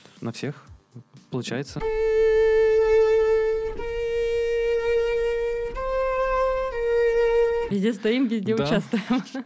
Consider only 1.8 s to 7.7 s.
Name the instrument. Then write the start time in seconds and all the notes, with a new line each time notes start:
viola
1.80 A4
3.77 A#4
5.74 C5
6.71 A#4